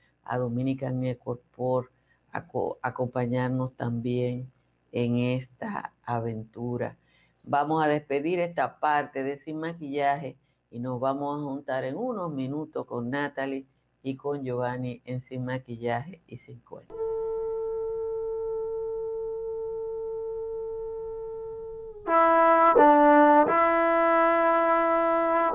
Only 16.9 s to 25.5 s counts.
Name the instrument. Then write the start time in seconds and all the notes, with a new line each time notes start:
trombone
16.90 A4
22.07 E4
22.77 D4
23.47 E4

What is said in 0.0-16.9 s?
a Dominican Network por acompañarnos también en esta aventura. Vamos a despedir esta parte de Sin Maquillaje y nos vamos a juntar en unos minutos con Natalie y con Giovanni en Sin Maquillaje y Sin Cuento.